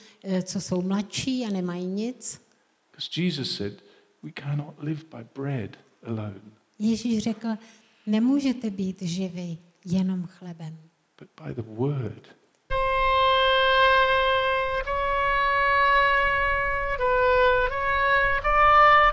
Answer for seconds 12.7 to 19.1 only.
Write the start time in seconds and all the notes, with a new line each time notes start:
12.70 C5
14.85 C#5
16.98 B4
17.70 C#5
18.43 D5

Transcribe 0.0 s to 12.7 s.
eh, co jsou mladší a nemají nic. Because Jesus said, we cannot live by bread alone, Ježíš řekl, nemůžete být živi jenom chlebem, but by the word